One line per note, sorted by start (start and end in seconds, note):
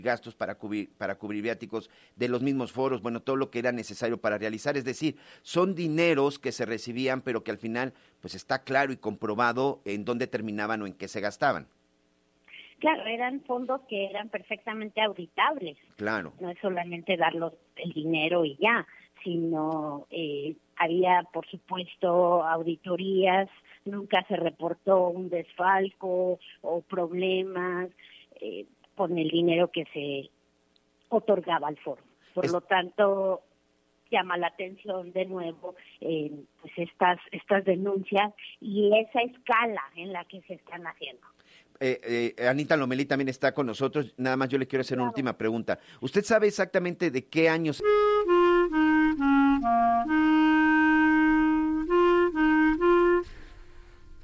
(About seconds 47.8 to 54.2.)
47.80 48.24 G#4
48.24 48.68 F4
48.68 49.13 D#4
49.16 49.60 C#4
49.60 50.05 A#3
50.05 51.85 D#4
51.86 52.31 F4
52.31 52.76 D#4
52.77 53.22 F4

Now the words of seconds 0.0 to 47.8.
gastos, para cubrir, para cubrir viáticos de los mismos foros, bueno, todo lo que era necesario para realizar, es decir, son dineros que se recibían, pero que al final, pues está claro y comprobado en dónde terminaban o en qué se gastaban. Claro, eran fondos que eran perfectamente auditables. Claro. No es solamente darlos el dinero y ya, sino eh, había, por supuesto, auditorías, nunca se reportó un desfalco o problemas eh, con el dinero que se otorgaba al foro. Por Es- lo tanto, llama la atención de nuevo eh, pues estas estas denuncias y esa escala en la que se están haciendo. Eh, eh, Anita Lomelí también está con nosotros. Nada más yo le quiero hacer una última pregunta. ¿Usted sabe exactamente de qué años